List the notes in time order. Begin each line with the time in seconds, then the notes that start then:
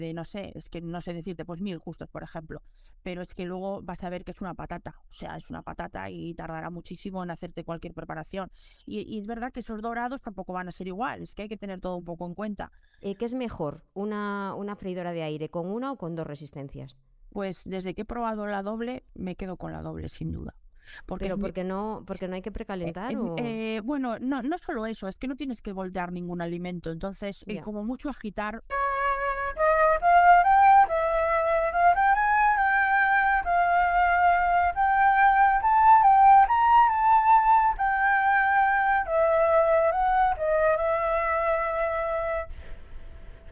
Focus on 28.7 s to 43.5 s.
28.70 C#5
29.56 D#5
30.01 F5
30.43 G5
30.88 E5
31.72 F5
31.95 G5
32.15 G#5
32.57 G5
33.44 F5
34.75 G5
35.62 A5
36.02 G5
36.48 A#5
36.88 A5
37.77 G5
39.06 E5
39.91 F#5
40.37 D#5
40.76 E5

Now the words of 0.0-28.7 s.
de, no sé, es que no sé decirte, pues mil justos, por ejemplo, pero es que luego vas a ver que es una patata, o sea, es una patata y tardará muchísimo en hacerte cualquier preparación. Y, es verdad que esos dorados tampoco van a ser igual, es que hay que tener todo un poco en cuenta. Eh, ¿Qué es mejor, una, una freidora de aire con una o con dos resistencias? Pues desde que he probado la doble, me quedo con la doble, sin duda. Porque Pero porque no, porque no hay que precalentar. Eh, eh, bueno, no, no solo eso, es que no tienes que voltear ningún alimento. Entonces, eh, como mucho agitar,